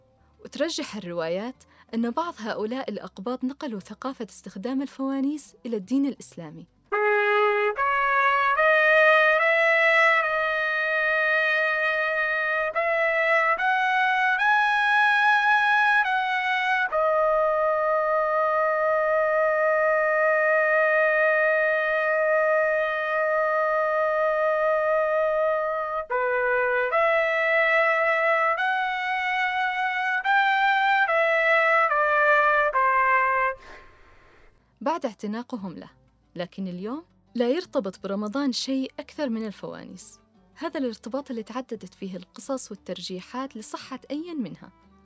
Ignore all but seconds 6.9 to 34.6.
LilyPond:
\new Staff \with { instrumentName = "trumpet" } { \time 4/4 \tempo 4 = 72 gis'4 cis''4 dis''4 e''4 | dis''2. e''4 | fis''4 gis''2 fis''4 | dis''1~ |
dis''1~ | dis''2. b'4 | e''2 fis''2 | g''4 e''4 d''4 c''4 | }